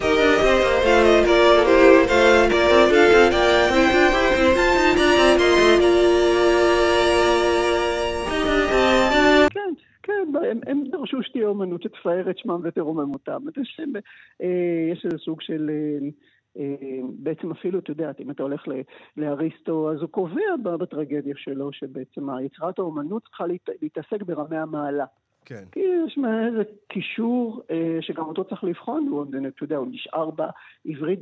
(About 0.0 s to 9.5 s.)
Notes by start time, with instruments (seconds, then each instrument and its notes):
0.00 cello D#4, viola G4, violin A#4 D#5
0.20 cello D4
0.41 cello C4, violin C5
0.62 cello A#3
0.81 cello A3, viola F4, violin F5
1.03 violin D#5
1.23 cello A#3, violin A#4 D5
1.55 violin A4
1.65 viola E4, violin G4 C5
2.06 cello A3, viola F4, violin C5 F5
2.47 cello A#3, violin A#4 D5
2.69 cello C4
2.89 cello D4, violin A4 F5
3.12 cello C4
3.30 cello A#3, violin D5 G5
3.69 cello C4, viola E4, violin C5
3.91 cello D4, viola F4
4.11 cello E4, viola G4
4.35 cello C4, viola E4
4.53 viola F4, cello F4, violin A5
4.76 cello D#4
4.95 cello D4, violin D5 A#5
5.17 cello C4
5.36 cello A#3, violin D#5 C6
5.59 cello A3
5.78 cello A#3, violin D5 A#5
8.23 cello D#4, viola G4, violin D#5
8.46 cello D4
8.70 cello C4, violin A5
9.09 cello D4, viola F#4, violin D5